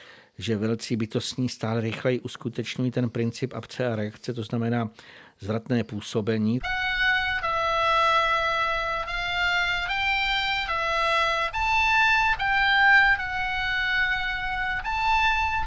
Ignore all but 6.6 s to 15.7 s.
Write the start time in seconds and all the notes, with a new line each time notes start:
6.63 F#5
7.42 E5
9.06 F5
9.88 G5
10.68 E5
11.53 A5
12.38 G5
13.18 F#5
14.84 A5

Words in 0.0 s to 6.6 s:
že velcí bytostní stále rychleji uskutečňují ten princip abce a reakce, to znamená zvratné působení,